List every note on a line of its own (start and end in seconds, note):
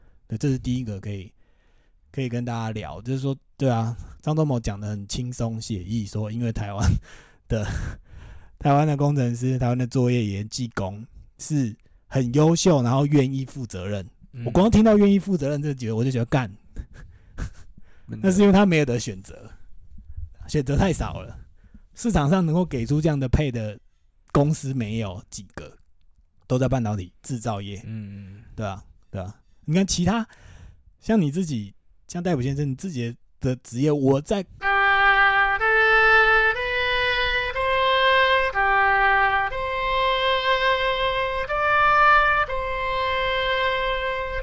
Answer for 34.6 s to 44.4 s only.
34.61 35.59 G4
35.59 36.54 A4
36.54 37.53 B4
37.54 38.52 C5
38.53 39.50 G4
39.50 41.47 C5
41.48 42.46 D5
42.47 44.42 C5